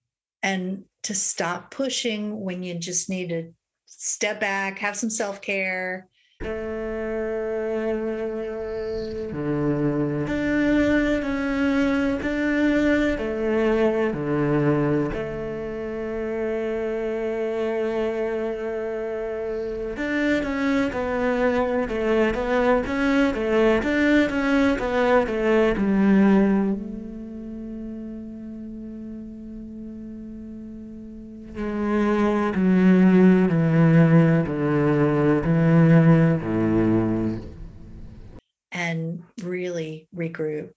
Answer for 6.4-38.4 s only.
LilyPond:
\new Staff \with { instrumentName = "cello" } { \time 4/4 \tempo 4 = 62 a2. d4 | d'4 cis'4 d'4 a4 | d4 a2.~ | a2 d'8 cis'8 b4 |
a8 b8 cis'8 a8 d'8 cis'8 b8 a8 | g4 a2.~ | a2 gis4 fis4 | e4 d4 e4 a,4 | }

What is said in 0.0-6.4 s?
and to stop pushing when you just need to step back, have some self care,